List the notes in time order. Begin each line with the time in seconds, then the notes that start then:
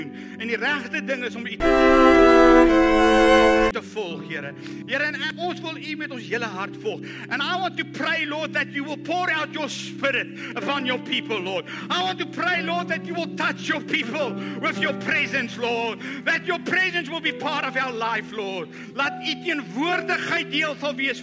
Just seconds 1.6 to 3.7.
1.60 C4 E4 G4 E5
2.15 B3
2.66 A3 C5 F#5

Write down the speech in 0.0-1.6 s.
doen en die regte ding is om U